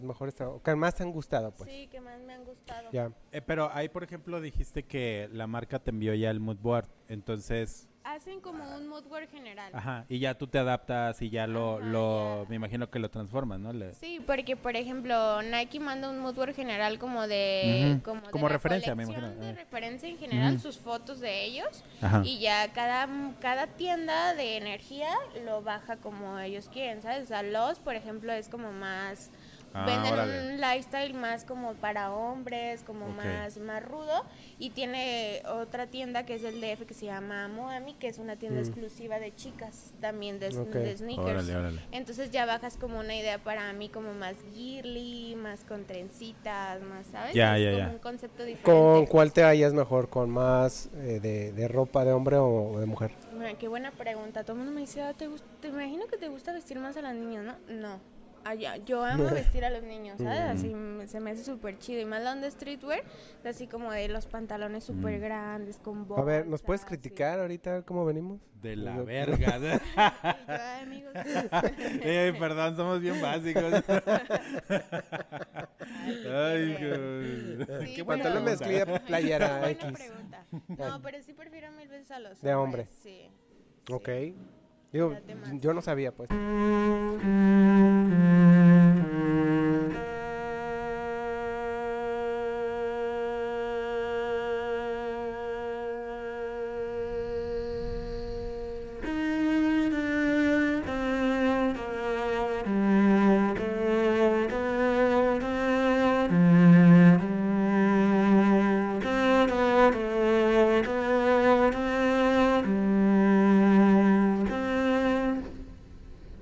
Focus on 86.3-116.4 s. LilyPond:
\new Staff \with { instrumentName = "cello" } { \time 4/4 \tempo 4 = 66 gis4 g4 f4 dis4 | ais1~ | ais1~ | ais2 dis'4 d'4 |
c'4 ais4 g4 a4 | b4 c'4 f4 g4~ | g4 c'8 b8 a4 b4 | c'4 g2 c'4 | }